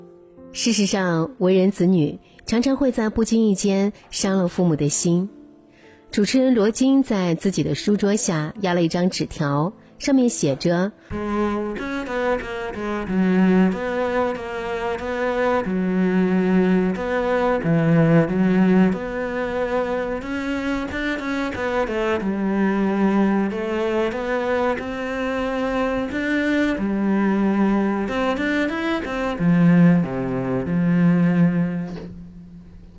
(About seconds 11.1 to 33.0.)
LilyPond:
\new Staff \with { instrumentName = "cello" } { \time 4/4 \tempo 4 = 92 gis4 cis'8 b8 ais8 gis8 fis4 | b4 ais4 b4 fis4~ | fis4 b4 e4 fis4 | b2 cis'4 d'8 cis'8 |
b8 a8 g2 a4 | b4 c'2 d'4 | g2 c'8 d'8 e'8 c'8 | f4 c4 f2 | }